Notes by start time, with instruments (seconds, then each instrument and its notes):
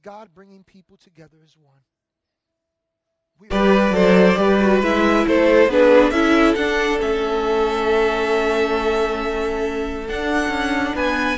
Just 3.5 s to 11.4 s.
3.50 cello G3, viola G4, violin B4 D5
3.91 cello F#3, viola A4, violin C5
4.35 cello G3, viola G4, violin B4
4.61 viola F#4
4.81 cello G#3, viola E4, violin E5
5.27 cello A3, violin A4 C5
5.67 cello B3, viola D4, violin G#4 B4
6.10 cello C#4, viola E4, violin A4 E5
6.54 cello D4, viola D4, violin F#5
6.99 cello A3, viola C#4, violin E5
10.08 cello D4, viola D4, violin F#5
10.48 cello C#4
10.94 cello B3, violin B4 G#5